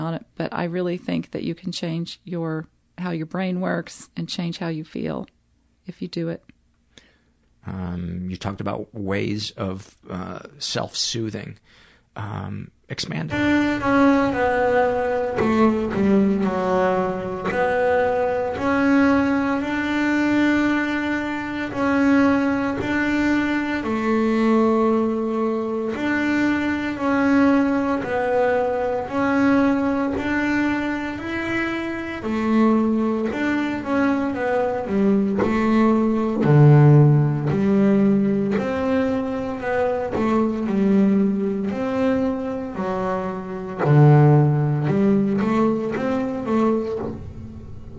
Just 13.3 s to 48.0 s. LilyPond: \new Staff \with { instrumentName = "double bass" } { \time 4/4 \tempo 4 = 57 d'8 cis'8 b4 a8 g8 fis4 | b4 cis'4 d'2 | cis'4 d'4 a2 | d'4 cis'4 b4 cis'4 |
d'4 e'4 a4 d'8 cis'8 | b8 g8 a4 d4 g4 | c'4 b8 a8 g4 c'4 | fis4 d4 g8 a8 c'8 a8 | }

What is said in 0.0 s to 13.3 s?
on it, but I really think that you can change your how your brain works and change how you feel if you do it. Um, you talked about ways of uh, self-soothing. Um, expand